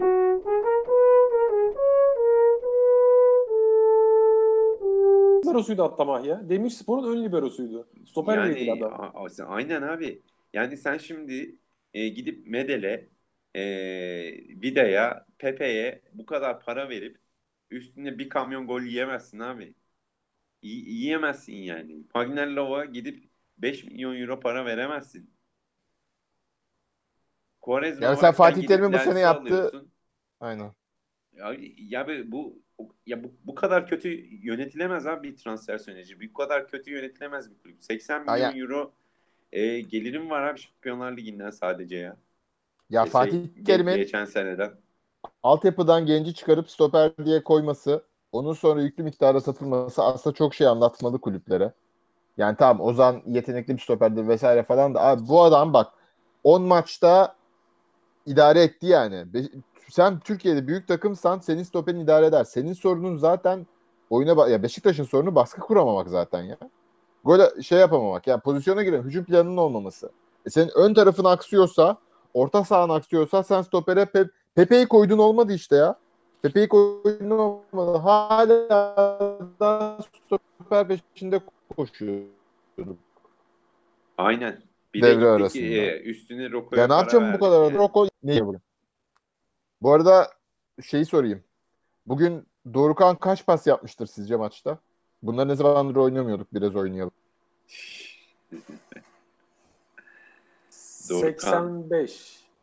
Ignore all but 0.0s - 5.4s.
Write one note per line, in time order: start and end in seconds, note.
0.00 0.42 F#4
0.45 0.63 G#4
0.63 0.85 A#4
0.87 1.30 B4
1.30 1.49 A#4
1.49 1.71 G#4
1.75 2.16 C#5
2.16 2.59 A#4
2.62 3.47 B4
3.47 4.77 A4
4.80 5.43 G4